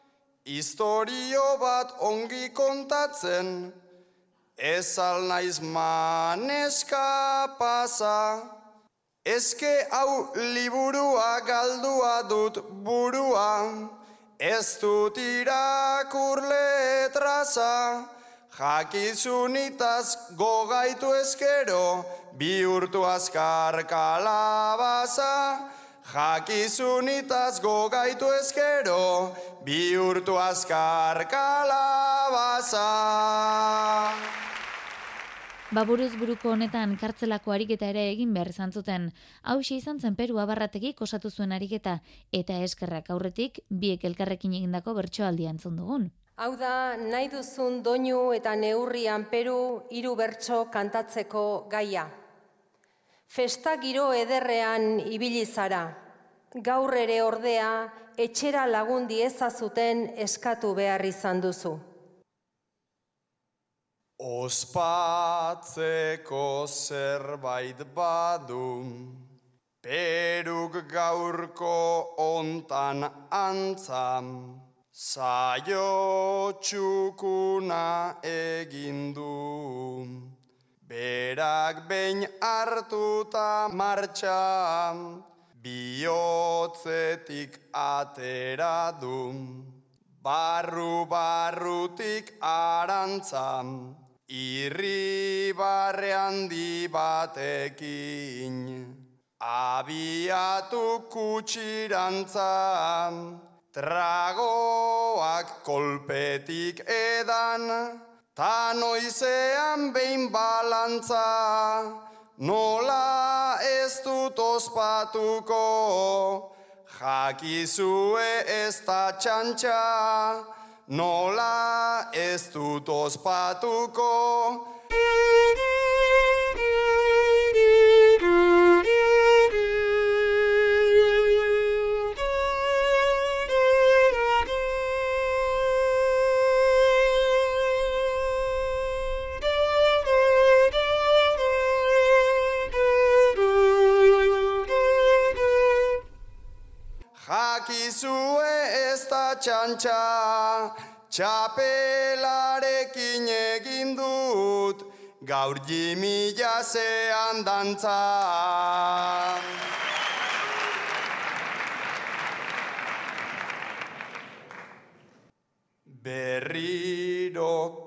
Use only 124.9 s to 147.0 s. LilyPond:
\new Staff \with { instrumentName = "violin" } { \time 4/4 \tempo 4 = 91 ais'4 c''4. ais'4. | a'4 f'4 ais'4 gis'4~ | gis'2. cis''4~ | cis''4 c''4 ais'8 c''4.~ |
c''1~ | c''2 d''4 c''4 | d''4 c''2 b'4 | g'2 c''4 b'4 | }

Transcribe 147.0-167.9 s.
jakizue ez da txantxa, txapelarekin egin dut, gaur jimila zean dantza. Berriro